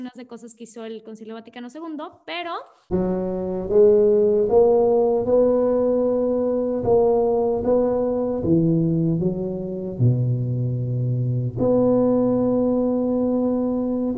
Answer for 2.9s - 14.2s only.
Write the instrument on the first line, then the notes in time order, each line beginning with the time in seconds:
tuba
2.90 F#3
3.69 G#3
4.49 A#3
5.25 B3
6.84 A#3
7.64 B3
8.43 E3
9.19 F#3
9.98 B2
11.58 B3